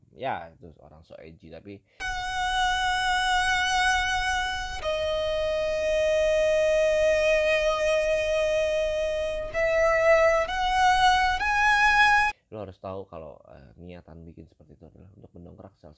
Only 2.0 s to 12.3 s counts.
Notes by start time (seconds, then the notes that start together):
2.00 F#5
4.82 D#5
9.53 E5
10.47 F#5
11.39 G#5